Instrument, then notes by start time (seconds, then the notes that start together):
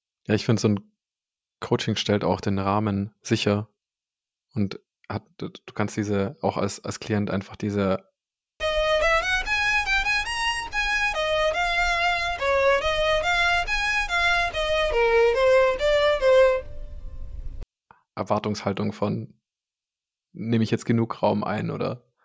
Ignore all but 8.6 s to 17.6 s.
violin
8.60 D#5
9.01 E5
9.22 F#5
9.45 G#5
9.85 G5
10.04 G#5
10.25 A#5
10.72 G#5
11.14 D#5
11.53 F5
12.39 C#5
12.81 D#5
13.22 F5
13.67 G#5
14.08 F5
14.53 D#5
14.92 A#4
15.34 C5
15.79 D5
16.19 C5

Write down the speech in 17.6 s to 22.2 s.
Erwartungshaltung von, nehme ich jetzt genug Raum ein oder